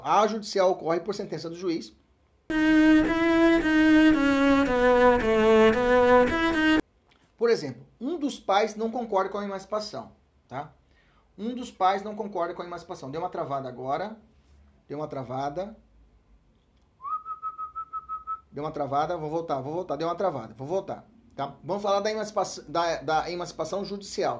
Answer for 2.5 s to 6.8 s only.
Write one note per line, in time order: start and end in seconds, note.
2.50 3.04 D#4
3.07 3.61 E4
3.62 4.14 D#4
4.14 4.66 C#4
4.66 5.20 B3
5.21 5.73 A3
5.73 6.27 B3
6.29 6.53 E4
6.53 6.80 D#4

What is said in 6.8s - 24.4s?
Por exemplo, um dos pais não concorda com a emancipação, tá? Um dos pais não concorda com a emancipação. Deu uma travada agora. Deu uma travada. Deu uma travada, vou voltar, vou voltar. Deu uma travada, vou voltar. Tá? Vamos falar da emancipação, da, da emancipação judicial.